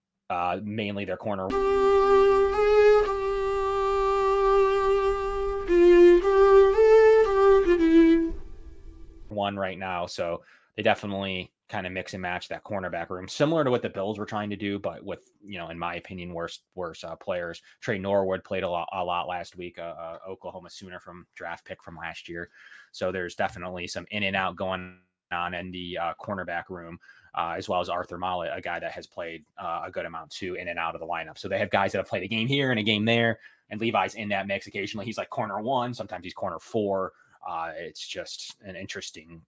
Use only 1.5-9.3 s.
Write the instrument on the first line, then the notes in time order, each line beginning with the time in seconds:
viola
1.50 G4
2.52 G#4
3.06 G4
5.68 F4
6.22 G4
6.73 A4
7.25 G4
7.65 F4
7.78 E4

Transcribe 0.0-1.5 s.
uh, mainly their corner